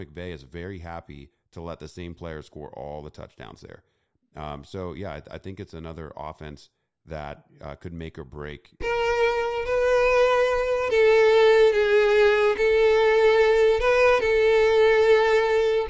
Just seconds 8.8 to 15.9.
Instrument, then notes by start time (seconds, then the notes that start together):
violin
8.82 A#4
9.65 B4
10.90 A4
11.72 G#4
12.57 A4
13.80 B4
14.20 A4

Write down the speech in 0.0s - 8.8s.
McVay is very happy to let the same player score all the touchdowns there. Um, so yeah, I, I, think it's another offense that uh, could make or break